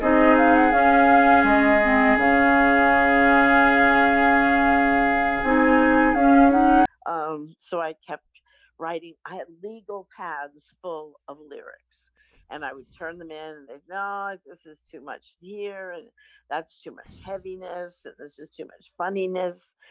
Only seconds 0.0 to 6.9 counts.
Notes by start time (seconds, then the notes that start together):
0.00 C4 D#4 G#4 D#5
0.37 F5
0.55 F#5
0.71 C#4 F5
1.43 G#3 D#5
1.82 C4
2.16 C#3 C#4 F5
5.43 C4 D#4 G#5
6.14 C#4 F5
6.50 D#4 F#5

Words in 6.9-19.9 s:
Um, so I kept writing. I had legal pads full of lyrics and I would turn them in and they'd, no, this is too much here and that's too much heaviness and this is too much funniness